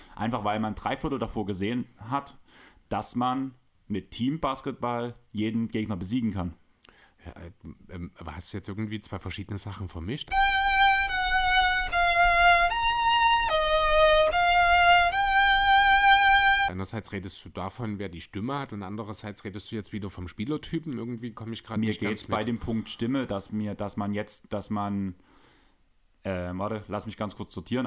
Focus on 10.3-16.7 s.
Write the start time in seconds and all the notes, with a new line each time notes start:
10.30 G5
11.08 F#5
11.91 F5
12.70 A#5
13.49 D#5
14.31 F5
15.11 G5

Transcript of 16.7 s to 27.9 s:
Einerseits redest du davon, wer die Stimme hat, und andererseits redest du jetzt wieder vom Spielertypen. Irgendwie komme ich gerade nicht Mir geht es bei dem Punkt Stimme, dass mir, dass man jetzt, dass man äh, warte, lass mich ganz kurz sortieren.